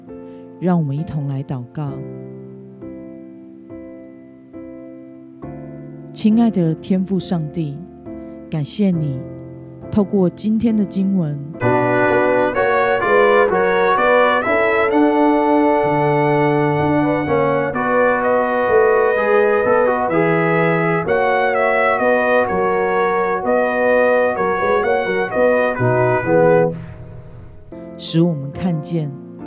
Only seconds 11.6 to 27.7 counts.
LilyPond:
<<
  \new Staff \with { instrumentName = "trumpet" } { \time 4/4 \tempo 4 = 127 b'2 cis''4 d''4 | cis''4 d''4 e''4 fis''4~ | fis''1~ | fis''4 d''4 dis''2~ |
dis''2 e''2 | fis''4 e''4 dis''4 cis''4~ | cis''4 dis''2 cis''4 | fis''4 dis''4 b'2 | }
  \new Staff \with { instrumentName = "horn" } { \time 4/4 fis'2 cis''4 b'4 | ais'4 b'4 a'2~ | a'2.~ a'8 b'8 | cis''4 b'2.~ |
b'1 | cis''2 b'4 ais'4~ | ais'4 b'2 ais'8 b'8 | cis''8 ais'8 b'4 fis'4 gis'4 | }
  \new Staff \with { instrumentName = "trombone" } { \time 4/4 d'2 fis'4 f'4 | fis'2 e'4 d'4~ | d'1 | cis'4 fis'2. |
gis'4 a'8 fis'8 gis'2 | fis'1~ | fis'1~ | fis'2 dis'4 b4 | }
  \new Staff \with { instrumentName = "tuba" } { \time 4/4 b,4 b4 ais4 gis4 | fis4 b4 cis'4 d'4~ | d'4 d2 d'4 | ais4 b2 a4 |
gis4 b4 e2 | ais2 b4 fis4~ | fis4 b2 fis8 gis8 | ais8 fis8 b4 b,4 e4 | }
>>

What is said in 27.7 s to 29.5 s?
使我们看见